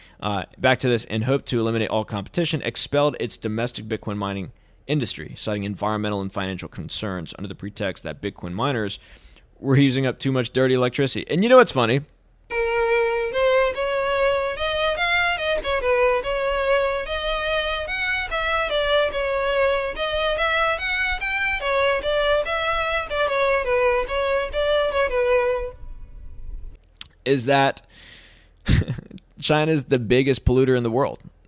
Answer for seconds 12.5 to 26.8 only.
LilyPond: \new Staff \with { instrumentName = "violin" } { \time 4/4 \tempo 4 = 145 ais'2 c''4 cis''4~ | cis''4 dis''4 f''4 dis''8 cis''8 | b'4 cis''2 dis''4~ | dis''4 fis''4 e''4 d''4 |
cis''2 dis''4 e''4 | fis''4 g''4 cis''4 d''4 | e''4. d''8 cis''4 b'4 | cis''4 d''4 cis''8 b'4. | }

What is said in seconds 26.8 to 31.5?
Is that China is the biggest polluter in the world.